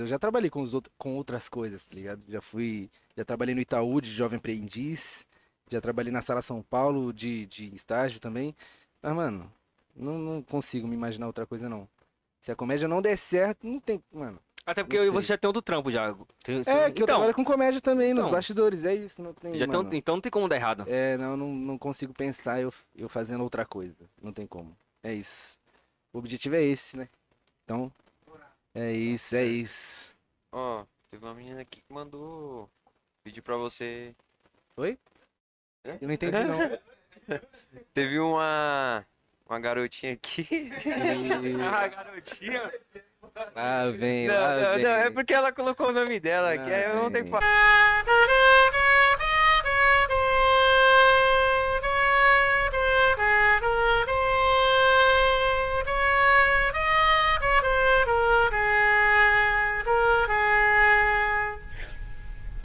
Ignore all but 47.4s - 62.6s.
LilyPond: \new Staff \with { instrumentName = "oboe" } { \time 4/4 \tempo 4 = 135 gis'4. ais'8 c''4 cis''4 | dis''4 cis''4 c''2~ | c''2 cis''2 | c''4 gis'4 ais'4 c''4~ |
c''2. cis''4~ | cis''4 dis''4. cis''8 c''4 | ais'4 gis'2. | ais'4 gis'2. | }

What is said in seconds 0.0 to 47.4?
Eu já trabalhei com, os outro, com outras coisas, tá ligado? Já fui. Já trabalhei no Itaú de jovem aprendiz. Já trabalhei na Sala São Paulo de, de estágio também. Mas, mano, não, não consigo me imaginar outra coisa, não. Se a comédia não der certo, não tem. Mano. Até porque eu e você já tem outro trampo já. Tem- É, você- que eu então, trabalho com comédia também, nos Então. bastidores. É isso, não tem. já mano. um- então não tem como dar errado. É, não, não, não consigo pensar eu, eu fazendo outra coisa. Não tem como. É isso. O objetivo é esse, né? Então, é isso, é isso. Ó, teve uma menina aqui que mandou pedir pra você. Eu não entendi, não. Teve uma. Uma garotinha aqui. Ah, garotinha. Lá vem, Não, lá não, vem. não, é porque ela colocou o nome dela aqui, aí eu não tenho que vem.